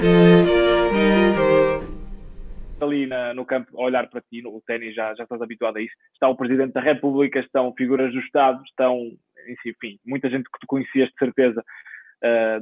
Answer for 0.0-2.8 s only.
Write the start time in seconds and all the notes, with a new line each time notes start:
0.00 F3 F4 A4 D#5
0.44 A#3 A#4 D5
0.89 G3 D#4 D#5
1.14 F4
1.34 D#3 G4 C5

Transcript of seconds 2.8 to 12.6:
ali na, no campo a olhar para ti, no ténis já, já estás habituado a isso. Está o Presidente da República, estão figuras do Estado, estão, enfim, muita gente que tu conhecias de certeza uh,